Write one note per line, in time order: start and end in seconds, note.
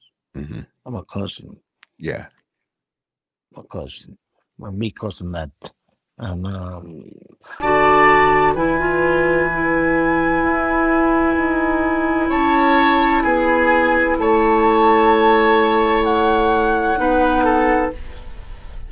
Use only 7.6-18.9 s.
7.60 8.55 D3
7.60 8.56 F#4
7.60 8.54 D5
7.60 8.54 A5
8.54 10.42 E3
8.54 8.79 E4
8.54 12.29 B4
8.54 12.30 G#5
8.79 9.49 F4
9.52 16.97 E4
10.42 11.36 E4
11.36 12.29 D#4
12.29 13.23 C#4
12.29 13.22 C#5
12.29 13.22 A5
13.22 14.17 B3
13.22 14.17 G#4
13.22 14.16 G#5
14.17 16.97 A3
14.17 16.99 C#5
14.17 16.03 A5
16.03 17.90 F#5
16.97 17.90 B3
16.97 17.91 D#4
16.97 17.44 B4
17.44 17.91 A4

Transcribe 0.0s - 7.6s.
Mhm. I'm a cousin. Yeah. My cousin. My me cousin that and um